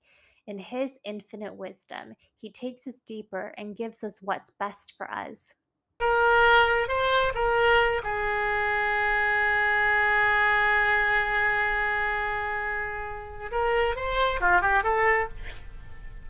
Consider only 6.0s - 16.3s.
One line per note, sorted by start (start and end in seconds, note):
6.00 6.88 A#4
6.88 7.32 C5
7.34 8.01 A#4
8.03 13.51 G#4
13.51 13.96 A#4
13.96 14.40 C5
14.40 14.61 F4
14.61 14.83 G4
14.83 15.28 A4